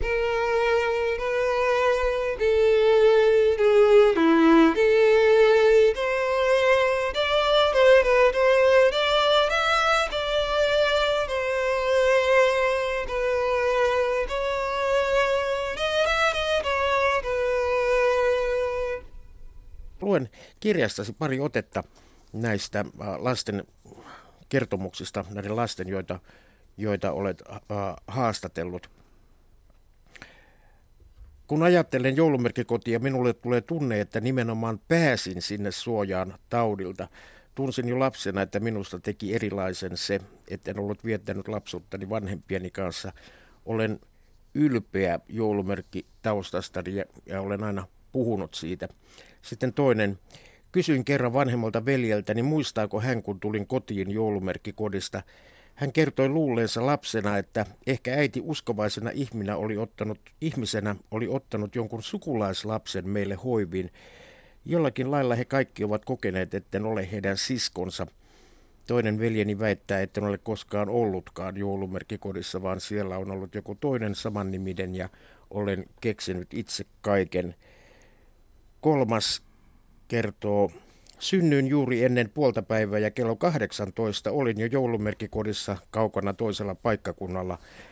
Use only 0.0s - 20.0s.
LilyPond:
\new Staff \with { instrumentName = "violin" } { \time 4/4 \tempo 4 = 101 ais'2 b'2 | a'2 gis'4 e'4 | a'2 c''2 | d''4 c''8 b'8 c''4 d''4 |
e''4 d''2 c''4~ | c''2 b'2 | cis''2~ cis''8 dis''8 e''8 dis''8 | cis''4 b'2. | }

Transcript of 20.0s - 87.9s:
Luen kirjastasi pari otetta näistä lasten kertomuksista, näiden lasten, joita, joita olet haastatellut. Kun ajattelen joulumerkkikotia, minulle tulee tunne, että nimenomaan pääsin sinne suojaan taudilta. Tunsin jo lapsena, että minusta teki erilaisen se, että en ollut viettänyt lapsuuttani vanhempieni kanssa. Olen ylpeä joulumerkki taustastani ja, ja olen aina puhunut siitä. Sitten toinen, kysyin kerran vanhemmalta veljeltäni, muistaako hän, kun tulin kotiin joulumerkkikodista. Hän kertoi luulleensa lapsena, että ehkä äiti uskovaisena ihminä oli ottanut, ihmisenä oli ottanut jonkun sukulaislapsen meille hoiviin. Jollakin lailla he kaikki ovat kokeneet, etten ole heidän siskonsa. Toinen veljeni väittää, että en ole koskaan ollutkaan joulumerkkikodissa, vaan siellä on ollut joku toinen samannimiden ja olen keksinyt itse kaiken. Kolmas kertoo Synnyin juuri ennen puolta päivää ja kello 18 olin jo joulumerkkikodissa kaukana toisella paikkakunnalla.